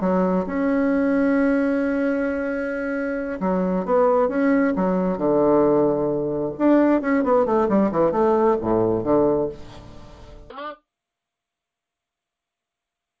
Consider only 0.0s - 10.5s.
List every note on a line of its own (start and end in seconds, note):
0.00 0.45 F#3
0.46 3.39 C#4
3.40 3.85 F#3
3.85 4.28 B3
4.28 4.73 C#4
4.75 5.17 F#3
5.17 6.52 D3
6.58 7.01 D4
7.01 7.23 C#4
7.23 7.45 B3
7.45 7.68 A3
7.68 7.91 G3
7.91 8.11 E3
8.11 8.56 A3
8.60 9.03 A2
9.03 9.48 D3